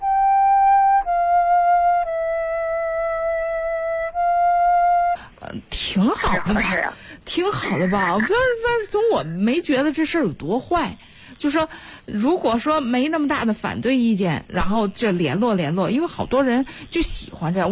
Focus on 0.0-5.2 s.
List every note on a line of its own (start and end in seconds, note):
0.00 1.03 G5
1.04 2.04 F5
2.04 4.11 E5
4.12 5.15 F5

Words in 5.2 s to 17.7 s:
呃，挺好的吧？啊挺好的吧？我不是不是，总我没觉得这事儿有多坏。就说如果说没那么大的反对意见，然后这联络联络，因为好多人就喜欢这样。